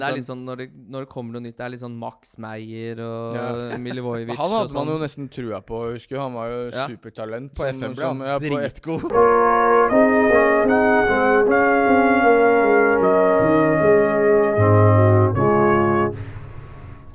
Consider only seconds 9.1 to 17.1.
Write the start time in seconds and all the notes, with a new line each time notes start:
9.10 A#3 F4 A#4 C#5
9.89 C4 D#4 G#4 D#5
10.29 A#3 C#4
10.63 C4 D#4 F#5
11.06 G#3 C4
11.46 C#4 F5
11.87 C4
12.22 A#3 A#4
12.62 G#3
12.99 F#3 D#5
13.39 D#3
13.80 G#3 G#4
14.56 G#2 C4
14.94 F#4
15.34 C#3 G#3 F4 C#5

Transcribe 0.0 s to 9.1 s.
det er litt sånn når det, når det kommer noe nytt, det er litt sånn Max Meyer og Ja. Milivojevic Han og hadde man jo sånn. nesten trua på, husker du. Han var jo Ja. supertalent. På FM ble han ja, på- dritgod.